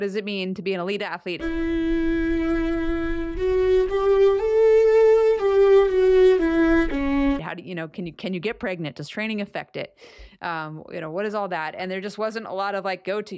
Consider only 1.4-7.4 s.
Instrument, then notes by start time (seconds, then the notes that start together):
viola
1.40 E4
3.36 F#4
3.89 G4
4.39 A4
5.39 G4
5.88 F#4
6.38 E4
6.90 C#4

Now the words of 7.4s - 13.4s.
How do you know? Can you can you get pregnant? Does training affect it? Um, you know, what is all that? And there just wasn't a lot of like go to.